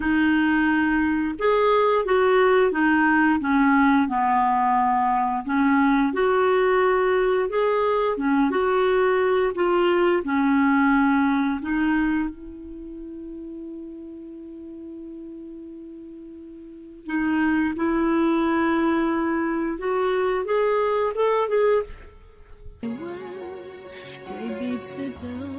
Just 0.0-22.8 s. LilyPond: \new Staff \with { instrumentName = "clarinet" } { \time 4/4 \tempo 4 = 88 dis'2 gis'4 fis'4 | dis'4 cis'4 b2 | cis'4 fis'2 gis'4 | cis'8 fis'4. f'4 cis'4~ |
cis'4 dis'4 e'2~ | e'1~ | e'4 dis'4 e'2~ | e'4 fis'4 gis'4 a'8 gis'8 | }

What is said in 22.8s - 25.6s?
问，对彼此都